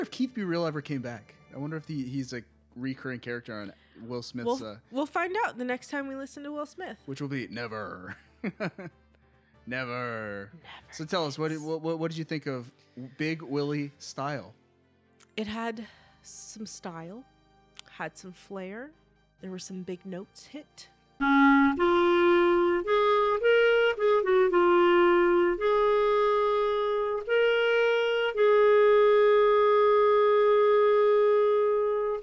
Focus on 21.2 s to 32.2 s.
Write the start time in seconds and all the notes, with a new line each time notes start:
21.20 C#4
21.77 F4
22.84 G#4
23.40 A#4
23.97 G#4
24.23 F#4
24.50 F4
25.57 G#4
27.27 A#4
28.34 G#4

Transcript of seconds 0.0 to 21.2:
if Keith B. Real ever came back. I wonder if he, he's a recurring character on Will Smith's We'll, uh we'll find out the next time we listen to Will Smith. which will be never. never. So tell us what, did- what what what did you think of Big Willie style? It had some style, had some flair. There were some big notes hit.